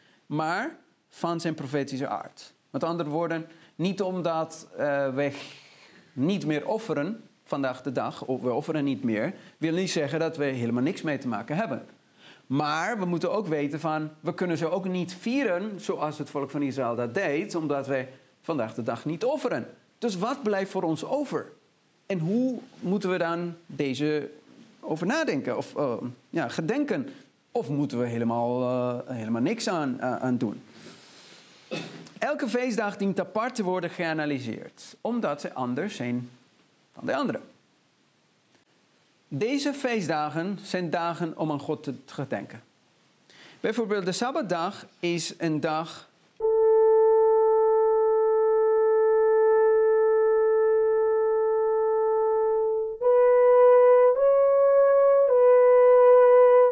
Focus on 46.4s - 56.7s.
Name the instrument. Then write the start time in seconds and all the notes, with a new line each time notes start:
horn
46.40 A4
53.00 B4
54.15 C#5
55.28 B4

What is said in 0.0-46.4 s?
maar van zijn profetische aard. Met andere woorden, niet omdat eh, we niet meer offeren vandaag de dag, of we offeren niet meer, wil niet zeggen dat we helemaal niks mee te maken hebben. Maar we moeten ook weten van, we kunnen ze ook niet vieren zoals het volk van Israël dat deed, omdat wij vandaag de dag niet offeren. Dus wat blijft voor ons over? En hoe moeten we dan deze over nadenken of eh, ja, gedenken? Of moeten we helemaal, eh, helemaal niks aan, eh, aan doen? Elke feestdag dient apart te worden geanalyseerd, omdat ze anders zijn dan de andere. Deze feestdagen zijn dagen om aan God te gedenken. Bijvoorbeeld de Sabbatdag is een dag